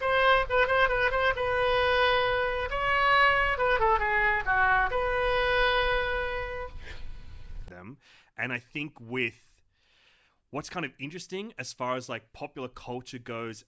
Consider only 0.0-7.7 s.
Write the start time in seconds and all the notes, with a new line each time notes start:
0.00 C5
0.49 B4
0.66 C5
0.88 B4
1.11 C5
1.35 B4
2.70 C#5
3.58 B4
3.79 A4
3.99 G#4
4.45 F#4
4.91 B4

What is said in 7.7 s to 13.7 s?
them, and I think with what's kind of interesting as far as like popular culture goes